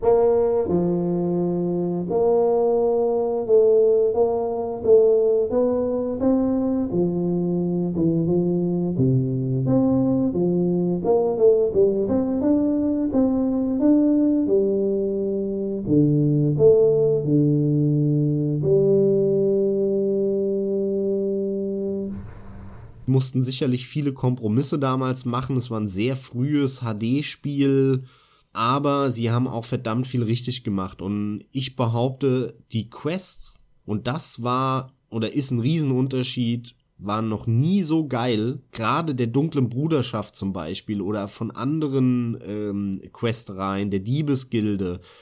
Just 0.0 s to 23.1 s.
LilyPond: \new Staff \with { instrumentName = "tuba" } { \time 4/4 \tempo 4 = 87 ais4 f2 ais4~ | ais4 a4 ais4 a4 | b4 c'4 f4. e8 | f4 c4 c'4 f4 |
ais8 a8 g8 c'8 d'4 c'4 | d'4 g2 d4 | a4 d2 g4~ | g1 | }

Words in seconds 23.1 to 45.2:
mussten sicherlich viele Kompromisse damals machen. Es war ein sehr frühes HD-Spiel, aber sie haben auch verdammt viel richtig gemacht. Und ich behaupte, die Quests, und das war oder ist ein Riesenunterschied waren noch nie so geil, gerade der dunklen Bruderschaft zum Beispiel oder von anderen ähm, Questreihen, der Diebesgilde